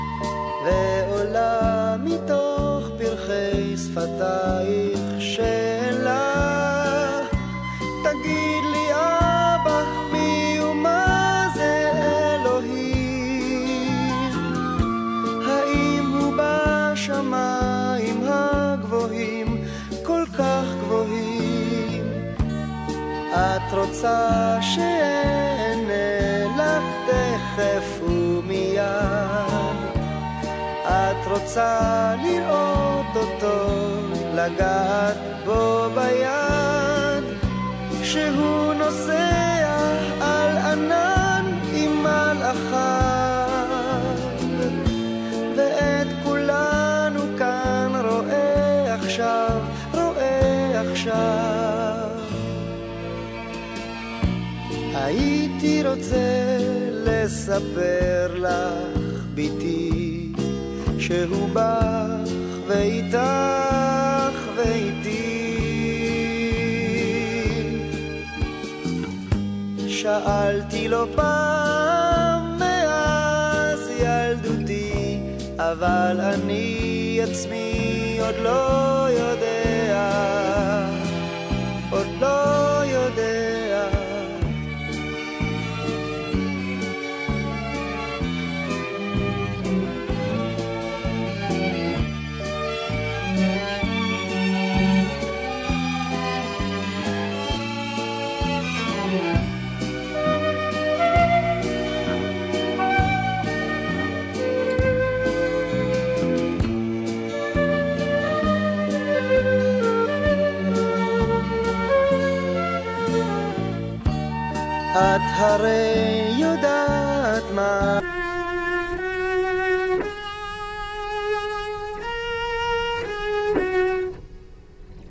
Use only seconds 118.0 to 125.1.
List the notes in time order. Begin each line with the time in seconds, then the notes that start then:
118.00 F4
118.97 F#4
120.01 G#4
122.01 A#4
123.04 G#4
123.58 F#4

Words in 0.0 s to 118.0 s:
ועולה מתוך פרחי שפתייך שאלה. את רוצה שאענה לך תכף ומיד. את רוצה לראות אותו, לגעת בו ביד, כשהוא נוסע על ענן עם מלאכיו, ואת כולנו כאן רואה עכשיו, רואה עכשיו. הייתי רוצה לספר לך, ביתי, שהוא בך ואיתך ואיתי. שאלתי לא פעם מאז ילדותי, אבל אני עצמי עוד לא יודע, עוד לא יודע. את הרי יודעת מה